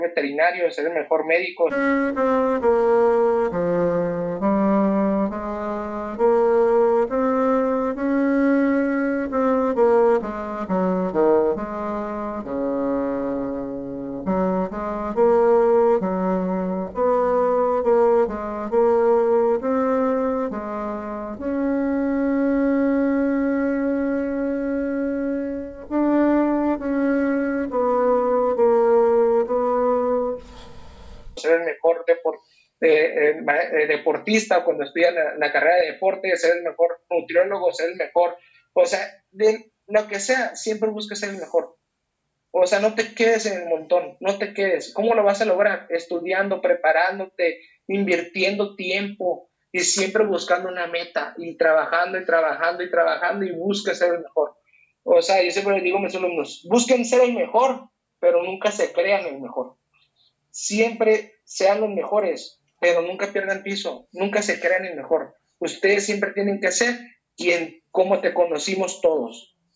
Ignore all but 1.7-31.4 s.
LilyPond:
\new Staff \with { instrumentName = "bassoon" } { \time 4/4 \tempo 4 = 67 cis'8 c'8 ais4 f4 g4 | gis4 ais4 c'4 cis'4~ | cis'8 c'8 ais8 gis8 fis8 dis8 gis4 | cis2 fis8 gis8 ais4 |
fis4 b4 ais8 gis8 ais4 | c'4 gis4 cis'2~ | cis'2. d'4 | cis'4 b4 ais4 b4 | }